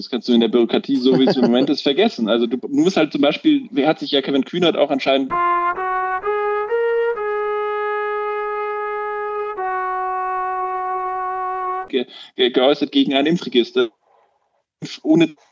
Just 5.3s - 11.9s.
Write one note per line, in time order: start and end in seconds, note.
5.30 5.75 F4
5.76 6.22 F#4
6.23 6.68 G#4
6.68 7.14 A#4
7.15 9.56 G#4
9.56 11.87 F#4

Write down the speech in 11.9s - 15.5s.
ge, ge, geäußert gegen ein Impfregister, ohne